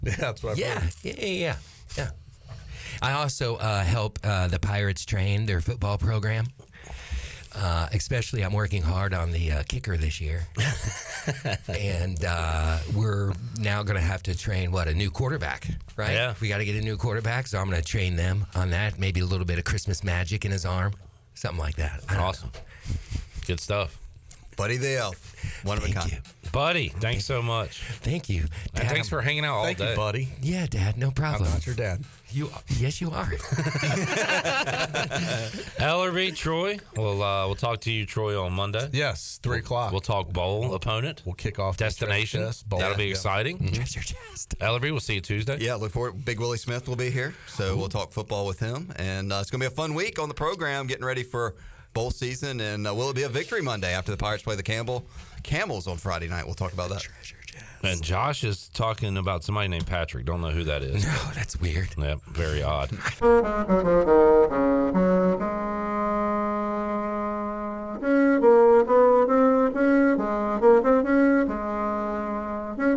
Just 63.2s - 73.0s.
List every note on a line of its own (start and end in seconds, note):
63.21 63.42 A#3
63.42 63.64 G#3
63.68 63.83 F#3
63.83 64.04 F3
64.04 64.48 D#3
64.48 64.92 C#3
64.93 65.36 F#3
65.39 67.99 G#3
68.00 68.41 C#4
68.41 68.84 A#3
68.86 69.27 B3
69.27 69.70 C4
69.74 70.17 C#4
70.17 70.60 G#3
70.60 70.82 A#3
70.82 71.03 C4
71.03 71.46 C#4
71.47 72.77 G#3
72.77 72.97 C#4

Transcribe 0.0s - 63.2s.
Yeah, that's what I've yeah, heard. yeah, yeah, yeah, yeah. I also uh, help uh, the Pirates train their football program. Uh, especially, I'm working hard on the uh, kicker this year, and uh, we're now going to have to train what a new quarterback, right? Yeah. we got to get a new quarterback, so I'm going to train them on that. Maybe a little bit of Christmas magic in his arm, something like that. I don't Awesome. Good stuff. Buddy the Elf. One of a kind. Buddy, thanks so much. Thank you. And thanks for hanging out all Thank day. you, buddy. Yeah, Dad, no I'm problem. not your dad. You, are, yes, you are. Ellerby, Troy. We'll uh, we'll talk to you, Troy, on Monday. Yes, three o'clock. We'll talk bowl opponent. We'll kick off destination. chest bowl. That'll be Yeah. exciting. Treasure chest. Ellerby, we'll see you Tuesday. Yeah, look forward. Big Willie Smith will be here, so we'll talk football with him, and uh, it's going to be a fun week on the program, getting ready for bowl season. And uh, will it be a victory Monday after the Pirates play the Campbell Camels on Friday night? We'll talk about that. And Josh is talking about somebody named Patrick. Don't know who that is. No, that's weird. Yep, very odd.